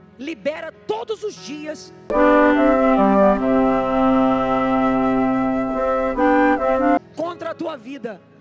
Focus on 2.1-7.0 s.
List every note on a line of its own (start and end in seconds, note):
2.10 2.54 B3
2.10 2.76 D4
2.10 6.97 G4
2.10 2.53 D5
2.55 2.97 C4
2.55 2.96 E5
2.76 3.18 C4
2.96 3.38 G3
2.96 3.39 D5
3.18 3.34 B3
3.34 5.72 C3
3.34 6.10 C4
3.40 6.17 E5
5.73 6.14 C4
6.14 6.57 B3
6.14 6.58 D4
6.14 6.56 G5
6.56 6.97 C4
6.56 6.78 C4
6.56 6.77 E5
6.78 6.97 D4
6.78 6.97 F5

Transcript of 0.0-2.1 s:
libera todos os dias